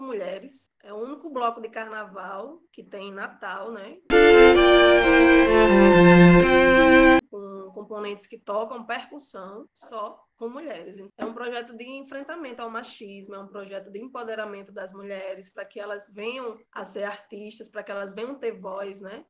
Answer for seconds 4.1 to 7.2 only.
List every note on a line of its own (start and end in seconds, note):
4.10 4.33 D4
4.10 5.03 F4
4.10 4.54 A4
4.10 4.55 F5
4.33 4.55 C4
4.54 5.46 A#3
4.54 5.00 D5
4.54 5.47 G5
5.02 5.48 E4
5.02 7.19 C5
5.46 5.69 A3
5.46 6.75 F4
5.46 6.41 A5
5.69 5.92 G3
5.93 6.39 F3
6.41 7.19 C4
6.41 7.19 G5
6.76 7.19 E4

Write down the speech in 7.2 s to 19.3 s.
Com componentes que tocam percussão, só com mulheres. É um projeto de enfrentamento ao machismo, é um projeto de empoderamento das mulheres, para que elas venham a ser artistas, para que elas venham ter voz, né?